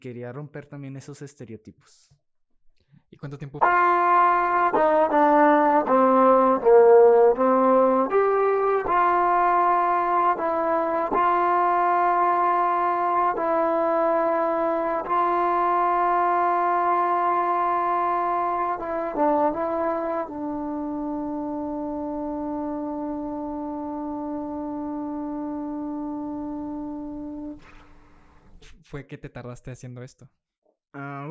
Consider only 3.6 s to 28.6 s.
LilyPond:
\new Staff \with { instrumentName = "trombone" } { \time 4/4 \tempo 4 = 80 f'4. dis'8 d'4 c'4 | ais4 c'4 g'4 f'4~ | f'4 e'4 f'2~ | f'4 e'2~ e'16 f'8.~ |
f'1~ | f'16 e'8 d'8 e'4 d'4.~ d'16~ | d'1~ | d'1 | }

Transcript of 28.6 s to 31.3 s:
fue que te tardaste haciendo esto? Ah,